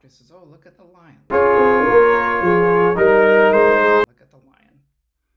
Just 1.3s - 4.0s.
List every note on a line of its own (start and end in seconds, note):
1.30 1.56 C#4
1.30 2.95 F4
1.30 1.83 G#4
1.30 2.97 C#5
1.56 1.84 C4
1.83 2.39 A#4
1.89 2.41 A#3
2.41 2.97 F3
2.41 2.96 G#4
2.95 3.52 G3
2.95 4.04 D#4
2.95 3.80 A#4
2.95 3.52 A#4
3.52 4.04 G#3
3.52 4.04 C5
3.80 4.04 G#4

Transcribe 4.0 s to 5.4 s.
Look at the lion!"